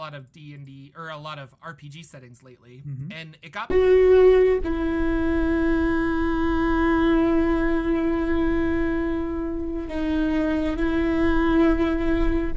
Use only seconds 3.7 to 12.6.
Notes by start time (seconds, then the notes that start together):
3.70 F#4
4.64 E4
9.88 D#4
10.76 E4